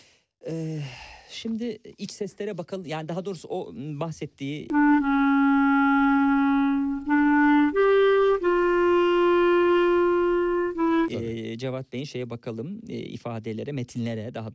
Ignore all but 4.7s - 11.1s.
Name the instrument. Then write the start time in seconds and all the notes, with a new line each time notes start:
clarinet
4.70 D4
4.99 C#4
7.05 D4
7.72 G4
8.40 F4
10.74 E4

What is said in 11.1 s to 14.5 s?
Tabii. e, Cevat Bey'in şeye bakalım. e, ifadelere, metinlere daha